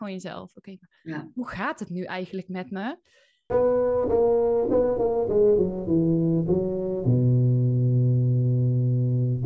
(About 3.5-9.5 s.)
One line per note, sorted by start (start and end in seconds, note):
3.50 4.08 B3
4.08 4.68 A#3
4.70 4.98 B3
4.98 5.28 A#3
5.29 5.57 G#3
5.57 5.86 F#3
5.86 6.46 E3
6.48 7.05 F#3
7.05 9.42 B2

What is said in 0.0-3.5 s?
gewoon jezelf: oké, okay, ja. hoe gaat het nu eigenlijk met me?